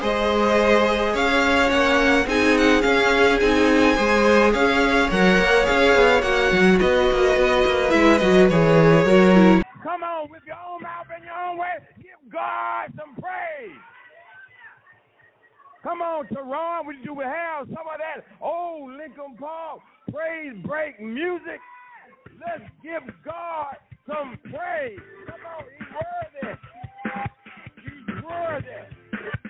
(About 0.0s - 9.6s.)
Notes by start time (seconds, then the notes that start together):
0.00 G#3 G#4 C5 D#5
1.13 C#4 C#5 F5
1.66 A#3 C#4 F#5
2.26 C4 D#4 G#4 G#5
2.57 F#5
2.81 C#4 F5
3.40 C4 D#4 G#5
3.95 G#3 G#4 C5
4.53 C#4 C#5 F5
5.10 F#3 A#4 F#5
5.38 A#3
5.63 G#4 F5
5.69 C#4
5.95 B3
6.21 A#3 F#4 F#5
6.51 F#3
6.80 B3 B4 D#5
7.11 A#3
7.36 B3
7.65 A#3
7.89 G#3 E4 E5
8.17 F#3 F#4 D#5
8.50 E3 G#4 C#5
9.04 F#3 F#4 A#4
9.35 E4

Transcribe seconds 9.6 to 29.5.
Come on, with your own mouth and your own way, give God some praise. Come on, Teron, we do have some of that old Lincoln Park praise break music? Let's give God some praise. Come on, he's worthy. He's worthy.